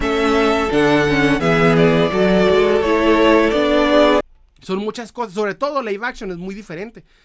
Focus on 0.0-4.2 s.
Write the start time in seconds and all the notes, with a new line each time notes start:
0.00 A3 C#4 A4 E5
0.70 D3 D4 F#5
1.08 C#4
1.39 E3 B3 G#4 E5
1.75 D5
2.11 F#3 F#4 A4
2.49 G#3
2.80 A3 E4 C#5
3.50 B3 D4 D5
3.89 G#4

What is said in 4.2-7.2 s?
son muchas cosas, sobre todo live action es muy diferente.